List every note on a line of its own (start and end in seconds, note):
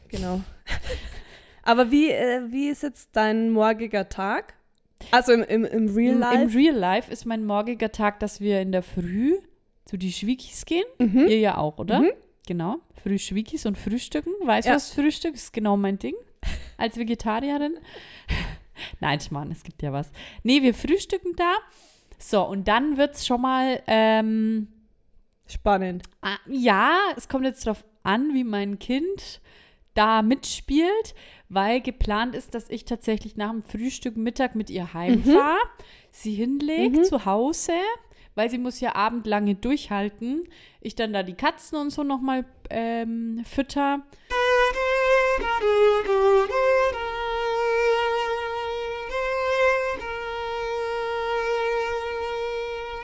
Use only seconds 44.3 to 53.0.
44.30 44.73 B4
44.73 45.39 C5
45.41 45.60 A#4
45.60 46.04 G#4
46.06 46.49 G4
46.49 46.92 C5
46.92 49.09 A#4
49.09 49.97 C5
50.00 53.03 A#4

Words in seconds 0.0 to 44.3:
Genau. Aber wie, äh, wie ist jetzt dein morgiger Tag? Also im, im, im Real Life? Im Real Life ist mein morgiger Tag, dass wir in der Früh zu die Schwiegis gehen. Mhm. Ihr ja auch, oder? Mhm. Genau. Früh Schwiegis und Frühstücken. Weißt du Ja. was? Frühstück ist genau mein Ding. Als Vegetarierin. Nein, Schmarrn, es gibt ja was. Nee, wir frühstücken da. So, und dann wird es schon mal, ähm, Spannend. ah, ja, es kommt jetzt drauf an, wie mein Kind da mitspielt, weil geplant ist, dass ich tatsächlich nach dem Frühstück Mittag mit ihr heimfahre, sie hinlegt zu Hause, weil sie muss ja abendlange durchhalten. Ich dann da die Katzen und so nochmal ähm, fütter